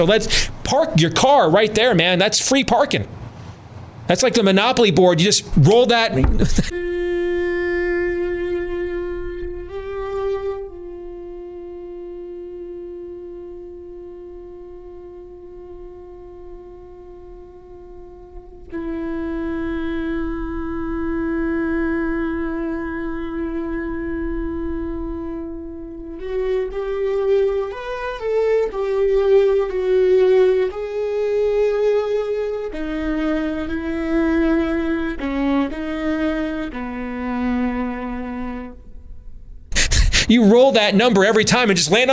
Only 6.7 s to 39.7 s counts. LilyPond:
\new Staff \with { instrumentName = "viola" } { \time 4/4 \tempo 4 = 60 f'2. g'4 | f'1~ | f'1 | e'1~ |
e'2.~ e'8 fis'8 | g'4 b'8 a'8 g'4 fis'4 | gis'2 dis'4 e'4~ | e'8 cis'8 dis'4 b2 | }